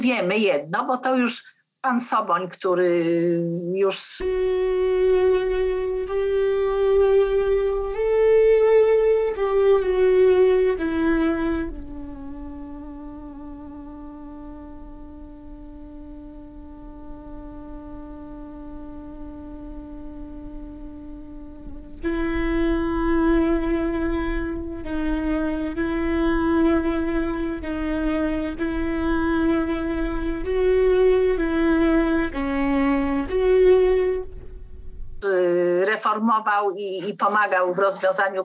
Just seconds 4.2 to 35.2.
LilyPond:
\new Staff \with { instrumentName = "viola" } { \time 4/4 \tempo 4 = 64 fis'2 g'2 | a'4. g'8 fis'4 e'4 | d'1~ | d'1~ |
d'2. e'4~ | e'2 dis'4 e'4~ | e'4 dis'4 e'2 | fis'4 e'4 cis'4 fis'4 | }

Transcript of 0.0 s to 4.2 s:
wiemy jedno, bo to już pan Soboń, który już